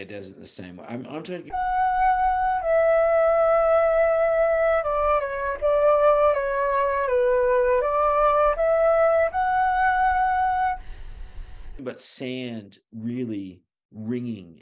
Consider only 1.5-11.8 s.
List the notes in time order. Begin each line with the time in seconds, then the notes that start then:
1.50 F#5
2.61 E5
4.83 D5
5.20 C#5
5.61 D5
6.34 C#5
7.07 B4
7.81 D5
8.56 E5
9.31 F#5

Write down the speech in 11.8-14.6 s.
about sand really ringing